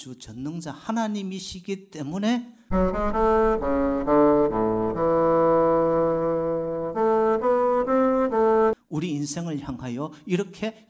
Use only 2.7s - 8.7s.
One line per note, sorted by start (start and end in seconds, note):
2.71 2.92 F#3
2.92 3.12 G#3
3.12 3.57 A3
3.60 4.05 C#3
4.05 4.49 D3
4.49 4.93 A2
4.94 6.93 E3
6.93 7.38 A3
7.40 7.85 B3
7.85 8.30 C4
8.30 8.73 A3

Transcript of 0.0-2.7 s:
주 전능자 하나님이시기 때문에